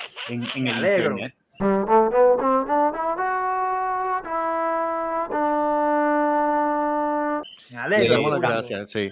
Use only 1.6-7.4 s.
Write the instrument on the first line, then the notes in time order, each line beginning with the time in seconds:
trombone
1.60 G3
1.86 A3
2.11 B3
2.40 C4
2.66 D4
2.93 E4
3.17 F#4
4.24 E4
5.32 D4